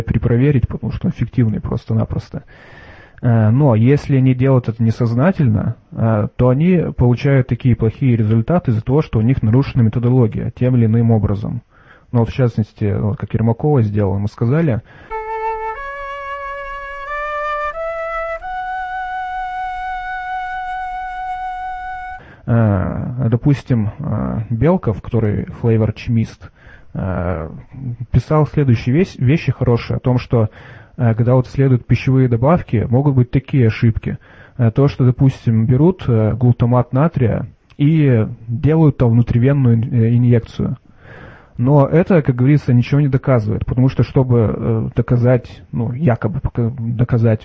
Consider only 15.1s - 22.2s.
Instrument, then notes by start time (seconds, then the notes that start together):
flute
15.10 A4
15.74 C#5
17.06 D5
17.73 E5
18.41 F#5